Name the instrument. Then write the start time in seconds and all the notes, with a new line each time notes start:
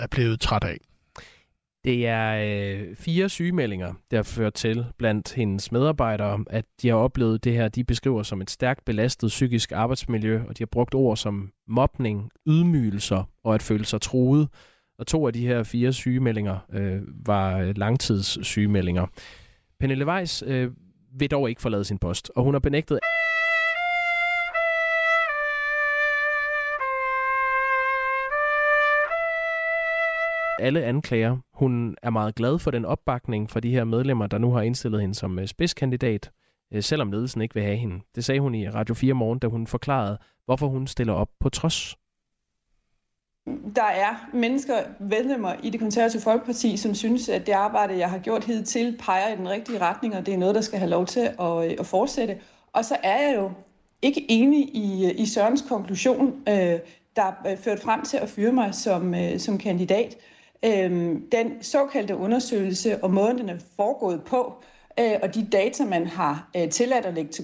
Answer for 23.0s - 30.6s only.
trumpet
23.01 E5
23.75 F5
24.53 E5
25.27 D5
26.79 C5
28.30 D5
29.09 E5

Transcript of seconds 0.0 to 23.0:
er blevet træt af. Det er øh, fire sygemeldinger, der har ført til blandt hendes medarbejdere, at de har oplevet det her, de beskriver som et stærkt belastet psykisk arbejdsmiljø, og de har brugt ord som mobning, ydmygelser og at føle sig truet. Og to af de her fire sygemeldinger øh, var langtidssygemeldinger. Pernille Weiss øh, vil dog ikke forlade sin post, og hun har benægtet